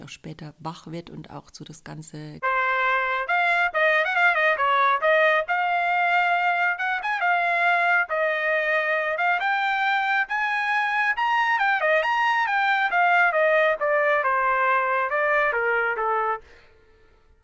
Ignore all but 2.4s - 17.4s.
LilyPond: \new Staff \with { instrumentName = "trumpet" } { \time 4/4 \tempo 4 = 137 c''2 f''4 dis''8. fis''16 | f''8 dis''8 cis''4 dis''4 f''4~ | f''2 fis''8 gis''8 f''4~ | f''4 dis''2~ dis''8 f''8 |
g''2 gis''2 | ais''4 g''8 dis''8 ais''4 g''4 | f''4 dis''4 d''4 c''4~ | c''4 d''4 ais'4 a'4 | }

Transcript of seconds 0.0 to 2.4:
auch später wach wird und auch so das ganze,